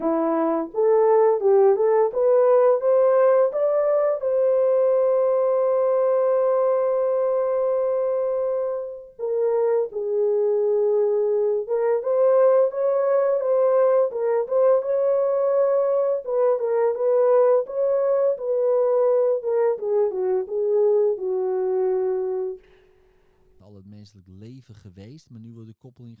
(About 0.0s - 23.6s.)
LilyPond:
\new Staff \with { instrumentName = "horn" } { \time 4/4 \tempo 4 = 85 e'4 a'4 g'8 a'8 b'4 | c''4 d''4 c''2~ | c''1~ | c''4 ais'4 gis'2~ |
gis'8 ais'8 c''4 cis''4 c''4 | ais'8 c''8 cis''2 b'8 ais'8 | b'4 cis''4 b'4. ais'8 | gis'8 fis'8 gis'4 fis'2 | }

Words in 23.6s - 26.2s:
al het menselijk leven geweest. Maar nu wordt de koppeling